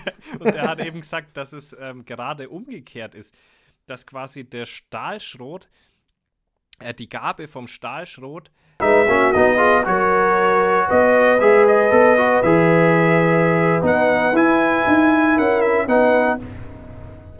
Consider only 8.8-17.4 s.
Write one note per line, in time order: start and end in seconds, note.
8.80 9.07 G#3
8.80 9.06 D#4
8.80 9.06 B4
8.80 9.32 E5
9.06 9.33 A#3
9.06 9.34 C#4
9.06 9.56 F#4
9.32 9.85 B3
9.32 9.57 D#4
9.32 9.83 D#5
9.56 9.83 F4
9.56 9.81 G#4
9.84 10.88 F#3
9.84 11.38 F#4
9.84 10.87 A#4
9.84 10.89 C#5
10.87 11.40 B3
10.87 15.35 B4
10.87 11.39 D#5
11.39 11.91 G#3
11.39 11.90 G#4
11.39 11.65 E5
11.67 12.42 D#5
11.90 12.42 B3
11.90 12.16 A4
12.17 12.42 F#4
12.42 13.82 E3
12.42 13.82 G#4
12.42 13.83 E5
13.82 14.32 B3
13.82 14.33 D#4
13.82 14.36 F#5
14.32 14.84 E4
14.32 15.88 E4
14.32 15.38 G#5
14.87 15.38 D#4
15.36 15.87 C#4
15.36 15.87 A#4
15.36 15.61 F#5
15.61 15.86 E5
15.87 16.38 B3
15.87 16.39 D#4
15.87 16.39 B4
15.87 16.39 F#5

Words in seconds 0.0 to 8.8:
und der hat eben gesagt, dass es ähm, gerade umgekehrt ist, dass quasi der Stahlschrot, äh, die Gabe vom Stahlschrot